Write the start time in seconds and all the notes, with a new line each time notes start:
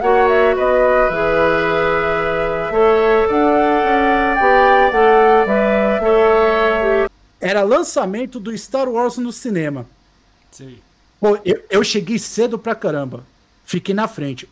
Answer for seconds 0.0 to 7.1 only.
0.00 A#3 F#4 C#5 F#5
0.27 E5
0.55 B3 B4 D#5
1.09 E3 G#4 E5
2.70 A3 A4 C#5
3.28 D4 D5 F#5
3.83 C#4
4.35 B3 G4 G5
4.91 A3 A4 F#5
5.45 G3 B4 E5
5.99 A3 A4 C#5
6.81 G4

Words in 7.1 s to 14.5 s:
Era lançamento do Star Wars no cinema. Sei. Pô, eu, eu cheguei cedo pra caramba. Fiquei na frente.